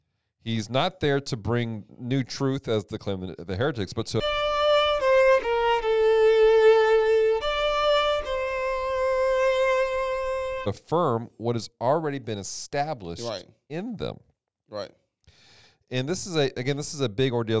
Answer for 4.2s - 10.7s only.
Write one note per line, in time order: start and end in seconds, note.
4.20 5.00 D5
5.00 5.40 C5
5.43 5.82 A#4
5.82 7.41 A4
7.41 8.22 D5
8.25 10.66 C5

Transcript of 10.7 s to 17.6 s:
affirm what has already been established Right. in them. Right. And this is a again, this is a big ordeal.